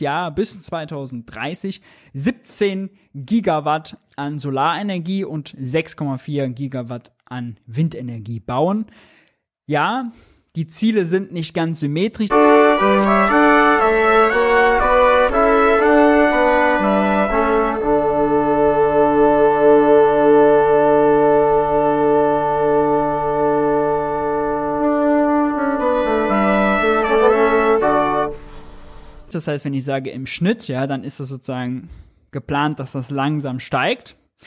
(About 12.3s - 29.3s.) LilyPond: <<
  \new Staff \with { instrumentName = "trumpet" } { \time 4/4 \tempo 4 = 120 d''4. e''8 fis''4 e''4 | fis''4 d''4 e''4 fis''4~ | fis''4 e''2 fis''4~ | fis''1~ |
fis''1~ | fis''1~ | fis''1 | e''4. d''8 e''4 d''4 | }
  \new Staff \with { instrumentName = "viola" } { \time 4/4 a'4 b'8 cis''8 d''4 cis''4~ | cis''4 b'4 a'2 | b'2 a'2~ | a'1~ |
a'1~ | a'1~ | a'2. b'4~ | b'4 a'2. | }
  \new Staff \with { instrumentName = "trombone" } { \time 4/4 fis'4 g'4 a'2 | fis'2 e'4 d'4~ | d'2 cis'4 d'4~ | d'1~ |
d'1~ | d'1~ | d'1~ | d'4. cis'16 b16 cis'4 fis'4 | }
  \new Staff \with { instrumentName = "bassoon" } { \time 4/4 d'4 g4 d'4 a4 | ais4 b4 cis'4 d'4 | b4 g4 a4 d4~ | d1~ |
d1~ | d1~ | d4 d'4. cis'8 b8 a8 | g4 a2 d4 | }
>>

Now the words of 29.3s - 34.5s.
Das heißt, wenn ich sage im Schnitt, ja, dann ist das sozusagen geplant, dass das langsam steigt.